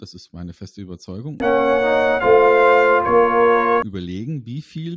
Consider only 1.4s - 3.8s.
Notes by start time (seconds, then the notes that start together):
1.40 A#3 C#4 C#5 F#5
1.81 D#4
2.20 A3 F4 C5 F5
3.03 A#3 A#4 C#5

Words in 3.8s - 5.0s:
überlegen, wie viel